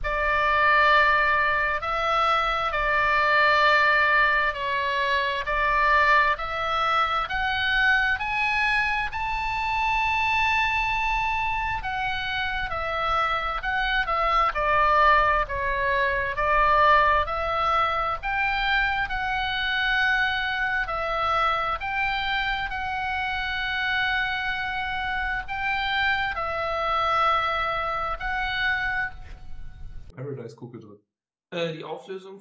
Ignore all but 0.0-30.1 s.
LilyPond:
\new Staff \with { instrumentName = "oboe" } { \time 4/4 \tempo 4 = 66 d''2 e''4 d''4~ | d''4 cis''4 d''4 e''4 | fis''4 gis''4 a''2~ | a''4 fis''4 e''4 fis''8 e''8 |
d''4 cis''4 d''4 e''4 | g''4 fis''2 e''4 | g''4 fis''2. | g''4 e''2 fis''4 | }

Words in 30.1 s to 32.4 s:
Paradise gucke drin. Äh, die Auflösung